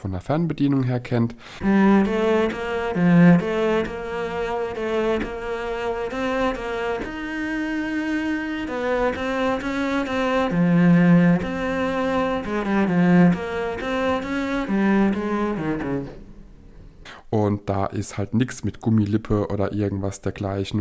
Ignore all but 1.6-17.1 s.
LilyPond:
\new Staff \with { instrumentName = "cello" } { \time 4/4 \tempo 4 = 133 g4 a4 ais4 f4 | a4 ais2 a4 | ais2 c'4 ais4 | dis'2.~ dis'8. b16~ |
b8. c'4 cis'4 c'4 f16~ | f4.~ f16 c'2~ c'16 | gis8 g8 f4 ais4 c'4 | cis'4 g4 gis4 dis8 cis8 | }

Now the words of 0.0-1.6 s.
von der Fernbedienung her kennt.